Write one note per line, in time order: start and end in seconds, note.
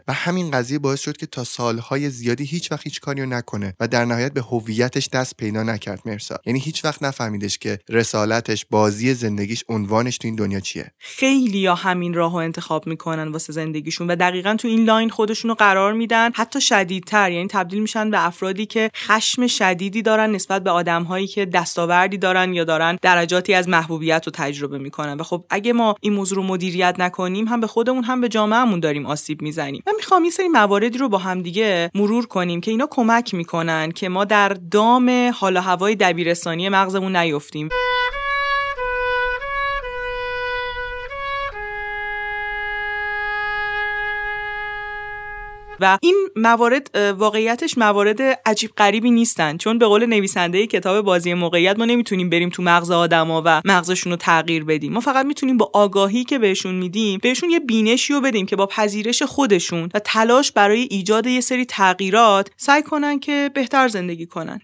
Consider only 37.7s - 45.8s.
37.70 38.11 B4
38.12 38.75 C#5
38.76 39.39 B4
39.39 39.82 C#5
39.82 41.09 B4
41.09 41.51 C#5
41.52 45.77 G#4